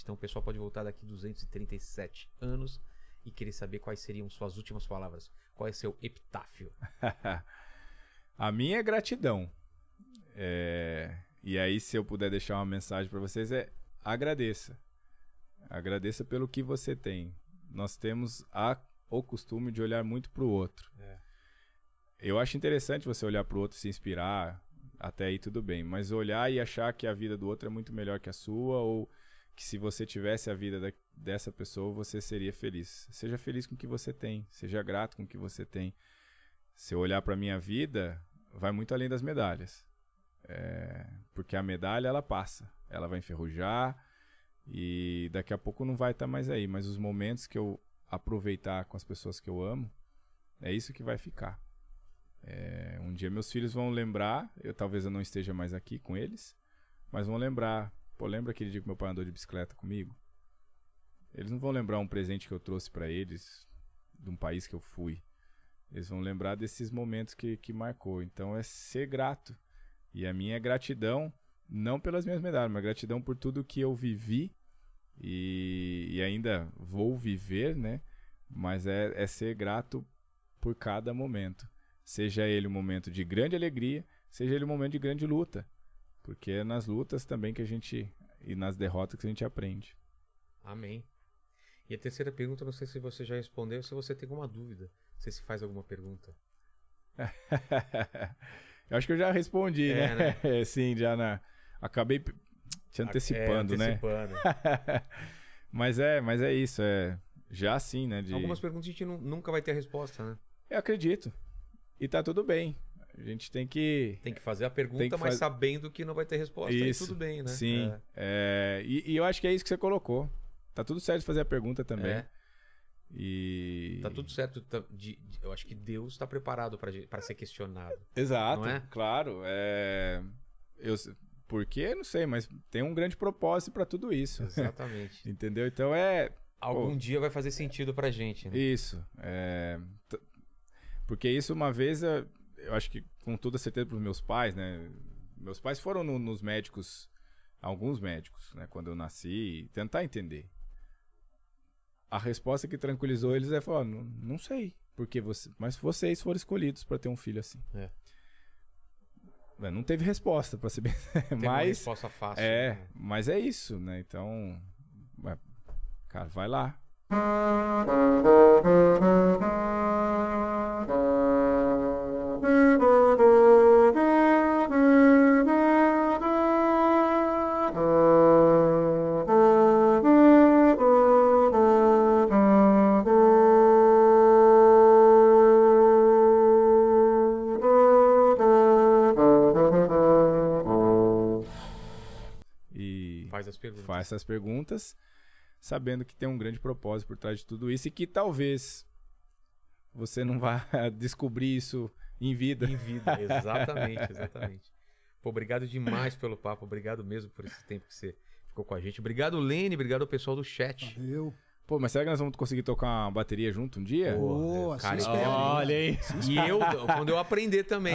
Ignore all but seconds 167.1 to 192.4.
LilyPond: \new Staff \with { instrumentName = "bassoon" } { \time 4/4 \tempo 4 = 79 gis4 cis8 dis8 f8 fis8 gis4~ | gis4 cis2 cis'8 b8 | ais4 dis'4 cis'4 dis'4 | e'2 e2 |
a4 d'4 b4 a4 | g4 a2.~ | a2. b4 | a4 d8 e16 f16 e4 a,4 | }